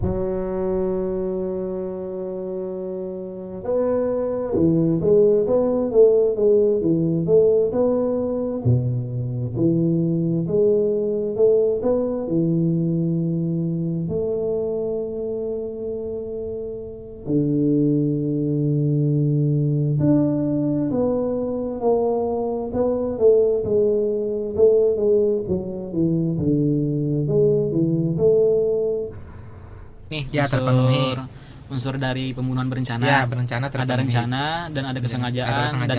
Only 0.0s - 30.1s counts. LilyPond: \new Staff \with { instrumentName = "tuba" } { \time 4/4 \tempo 4 = 66 fis1 | b4 e8 gis8 b8 a8 gis8 e8 | a8 b4 b,4 e4 gis8~ | gis8 a8 b8 e2 a8~ |
a2. d4~ | d2 d'4 b4 | ais4 b8 a8 gis4 a8 gis8 | fis8 e8 d4 gis8 e8 a4 | }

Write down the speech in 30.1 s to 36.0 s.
nih. Ya, unsur, terpenuhi. Unsur dari pembunuhan berencana. Ya, berencana terpenuhi. ada rencana dan ada kesengajaan, ada kesengajaan.